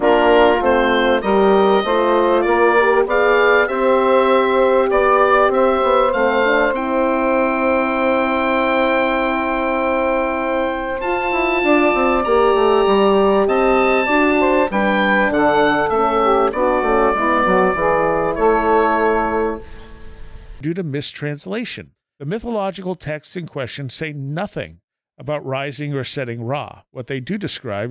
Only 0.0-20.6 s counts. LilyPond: <<
  \new Staff \with { instrumentName = "oboe" } { \time 4/4 \tempo 4 = 98 ais'4 c''4 dis''2 | d''4 f''4 e''2 | d''4 e''4 f''4 g''4~ | g''1~ |
g''2 a''2 | ais''2 a''2 | g''4 fis''4 e''4 d''4~ | d''2 cis''2 | }
  \new Staff \with { instrumentName = "saxophone" } { \time 4/4 f'2 ais'4 c''4 | ais'4 d''4 c''2 | d''4 c''2.~ | c''1~ |
c''2. d''4~ | d''2 dis''4 d''8 c''8 | b'4 a'4. g'8 fis'4 | e'8 fis'8 gis'4 a'2 | }
  \new Staff \with { instrumentName = "horn" } { \time 4/4 d'4 c'4 g'4 f'4~ | f'8 g'8 gis'4 g'2~ | g'2 c'8 d'8 e'4~ | e'1~ |
e'2 f'2 | g'2. fis'4 | d'2 cis'4 d'8 cis'8 | b4 e'2. | }
  \new Staff \with { instrumentName = "bassoon" } { \time 4/4 ais4 a4 g4 a4 | ais4 b4 c'2 | b4 c'8 b8 a4 c'4~ | c'1~ |
c'2 f'8 e'8 d'8 c'8 | ais8 a8 g4 c'4 d'4 | g4 d4 a4 b8 a8 | gis8 fis8 e4 a2 | }
>>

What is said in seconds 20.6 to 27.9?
due to mistranslation. The mythological texts in question say nothing about rising or setting Ra. What they do describe